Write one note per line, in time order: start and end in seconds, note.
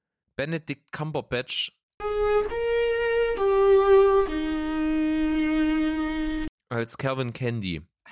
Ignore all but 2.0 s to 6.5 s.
2.00 2.45 G#4
2.50 3.37 A#4
3.37 4.26 G4
4.27 6.48 D#4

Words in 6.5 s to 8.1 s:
als Calvin Candy.